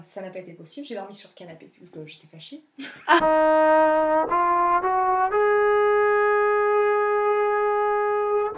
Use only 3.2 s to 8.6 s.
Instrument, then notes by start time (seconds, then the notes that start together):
trombone
3.20 D#4
4.30 F4
4.82 F#4
5.31 G#4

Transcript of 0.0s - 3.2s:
Ça n'a pas été possible. J'ai dormi sur le canapé vu que j'étais fâchée.